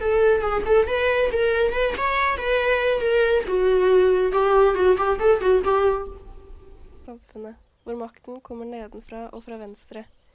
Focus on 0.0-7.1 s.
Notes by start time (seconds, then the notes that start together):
0.00 A4
0.41 G#4
0.65 A4
0.87 B4
1.32 A#4
1.72 B4
1.97 C#5
2.37 B4
3.00 A#4
3.47 F#4
4.32 G4
4.75 F#4
4.97 G4
5.19 A4
5.41 F#4
5.64 G4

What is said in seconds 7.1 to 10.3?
samfunnet, hvor makten kommer nedenfra og fra venstre,